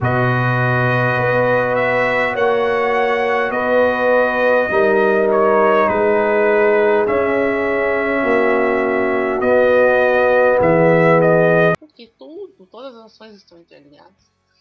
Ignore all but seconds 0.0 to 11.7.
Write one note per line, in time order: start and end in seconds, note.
0.00 1.17 B2
0.00 4.71 F#4
0.00 2.33 B4
0.00 1.75 D#5
1.17 2.34 B3
1.75 2.34 E5
2.33 3.50 A#3
2.33 3.50 C#5
2.33 3.51 F#5
3.50 4.67 B3
3.50 4.70 B4
3.50 5.27 D#5
4.70 5.87 G3
4.70 7.06 D#4
4.70 5.89 A#4
5.31 5.88 C#5
5.88 7.06 G#3
5.88 8.22 G#4
5.88 7.06 B4
7.06 9.41 C#4
7.06 8.23 C#4
7.06 9.40 E5
8.22 9.40 A#3
8.22 10.57 F#4
9.40 10.58 B3
9.40 11.75 B3
9.40 10.58 D#5
10.58 11.75 E3
10.58 11.75 G#4
10.58 11.20 E5
11.21 11.75 D#5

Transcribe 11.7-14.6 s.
porque tudo, todas as ações estão interligadas.